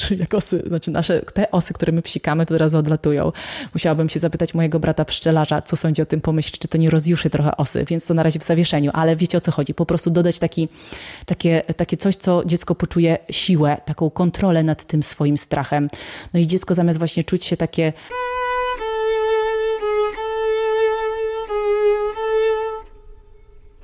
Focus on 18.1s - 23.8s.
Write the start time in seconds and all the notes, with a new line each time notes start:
18.10 B4
18.79 A4
19.79 G#4
20.15 A4
21.47 G#4
22.14 A4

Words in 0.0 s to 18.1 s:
jak osy, znaczy nasze, te osy, które my psikamy, to od razu odlatują. Musiałabym się zapytać mojego brata pszczelarza, co sądzi o tym pomyśle, czy to nie rozjuszy trochę osy, więc to na razie w zawieszeniu, ale wiecie o co chodzi. Po prostu dodać taki, takie, takie coś, co dziecko poczuje siłę, taką kontrolę nad tym swoim strachem. No i dziecko zamiast właśnie czuć się takie,